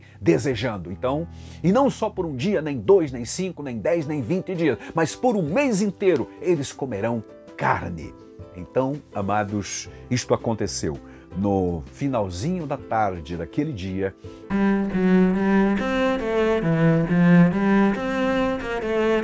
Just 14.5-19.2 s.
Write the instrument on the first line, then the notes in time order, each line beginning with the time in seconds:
cello
14.50 G3
14.93 F#3
15.34 G3
15.79 C4
16.19 A3
16.62 E3
17.09 F3
17.51 G3
17.95 C4
18.60 A#3
18.81 A3